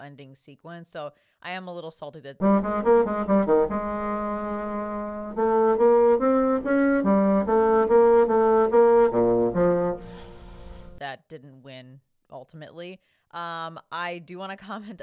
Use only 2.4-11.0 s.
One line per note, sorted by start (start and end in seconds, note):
2.40 2.61 G3
2.62 2.83 G#3
2.83 3.04 A#3
3.04 3.25 G#3
3.27 3.45 G3
3.45 3.66 D#3
3.69 5.35 G#3
5.35 5.77 A3
5.77 6.18 A#3
6.18 6.60 C4
6.64 7.03 C#4
7.03 7.45 G3
7.45 7.87 A3
7.88 8.27 A#3
8.27 8.69 A3
8.70 9.10 A#3
9.10 9.52 A#2
9.54 9.96 F3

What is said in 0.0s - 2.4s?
ending sequence. So I am a little salty that